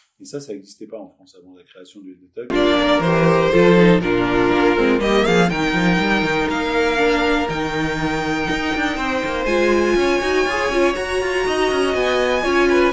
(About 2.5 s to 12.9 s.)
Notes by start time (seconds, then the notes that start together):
2.50 A#3 D4 F4 D5
2.80 A#4
2.99 E3 C5
3.05 G4
3.51 F3 F4 A4
3.76 D#4
4.00 A#2 D4 F4 A#4
4.53 A#3
4.76 G#3 C4
4.98 G3 A#3 G4 D#5
5.24 F3 G#4 F5
5.49 D#3 D#4 A#4 G5
5.73 F3
5.99 G3
6.22 D#3
6.48 A#3 F5
6.96 D4
7.49 D#3 D#4 G5
8.50 D#4
8.75 D4
8.96 C4 C5
9.25 A#3
9.45 G#3 F4 G#5
9.95 C#4 C#5
10.21 D#4 F#4
10.45 F4 G#4
10.69 C#4 F4
10.93 F#4 A#5
11.21 F4
11.46 D#4 D#5
11.71 C#4
11.94 B3 G#5
12.43 C#4 F4 C#5
12.69 B4